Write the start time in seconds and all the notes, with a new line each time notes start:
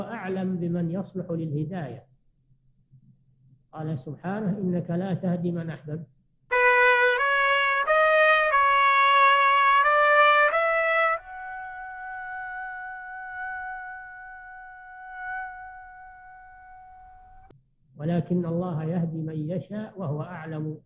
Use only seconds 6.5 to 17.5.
6.51 B4
7.18 C#5
7.86 D#5
8.51 C#5
9.83 D5
10.51 E5
11.17 F#5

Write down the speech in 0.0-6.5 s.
أعلم بمن يصلح للهداية. قال سبحانه إنك لا تهدي من أحببت